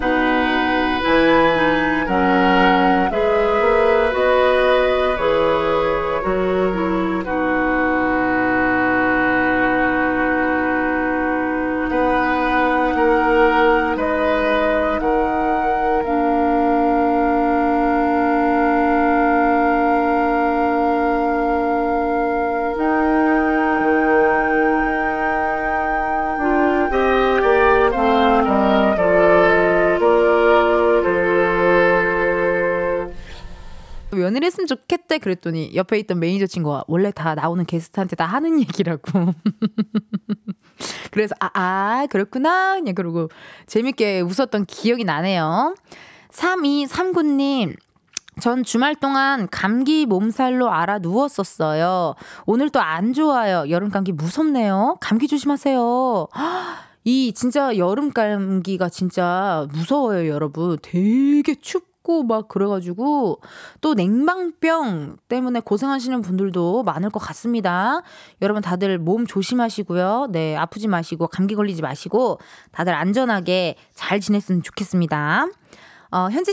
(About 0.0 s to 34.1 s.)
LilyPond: <<
  \new Staff \with { instrumentName = "flute" } { \time 4/4 \tempo 4 = 58 fis''4 gis''4 fis''4 e''4 | dis''4 cis''2 b'4~ | b'2.~ b'8 fis''8~ | fis''4. dis''4 fis''4 f''8~ |
f''1~ | f''2 g''2~ | g''2. f''8 dis''8 | d''8 dis''8 d''4 c''2 | }
  \new Staff \with { instrumentName = "oboe" } { \time 4/4 b'2 ais'4 b'4~ | b'2 ais'4 fis'4~ | fis'2.~ fis'8 b'8~ | b'8 ais'4 b'4 ais'4.~ |
ais'1~ | ais'1~ | ais'2 dis''8 d''8 c''8 ais'8 | a'4 ais'4 a'2 | }
  \new Staff \with { instrumentName = "clarinet" } { \time 4/4 dis'4 e'8 dis'8 cis'4 gis'4 | fis'4 gis'4 fis'8 e'8 dis'4~ | dis'1~ | dis'2.~ dis'8 d'8~ |
d'1~ | d'2 dis'2~ | dis'4. f'8 g'4 c'4 | f'1 | }
  \new Staff \with { instrumentName = "bassoon" } { \time 4/4 b,4 e4 fis4 gis8 ais8 | b4 e4 fis4 b,4~ | b,2.~ b,8 b8~ | b8 ais4 gis4 dis4 ais8~ |
ais1~ | ais2 dis'4 dis4 | dis'4. d'8 c'8 ais8 a8 g8 | f4 ais4 f2 | }
>>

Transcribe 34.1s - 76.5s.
며느리 했으면 좋겠대. 그랬더니, 옆에 있던 매니저 친구가, 원래 다 나오는 게스트한테 다 하는 얘기라고. 그래서, 아, 아, 그렇구나. 그냥 그러고, 재밌게 웃었던 기억이 나네요. 3239님, 전 주말 동안 감기 몸살로 알아 누웠었어요. 오늘 또안 좋아요. 여름 감기 무섭네요. 감기 조심하세요. 이 진짜 여름 감기가 진짜 무서워요, 여러분. 되게 춥고 막 그래가지고 또 냉방병 때문에 고생하시는 분들도 많을 것 같습니다. 여러분 다들 몸 조심하시고요. 네, 아프지 마시고 감기 걸리지 마시고 다들 안전하게 잘 지냈으면 좋겠습니다. 어, 현재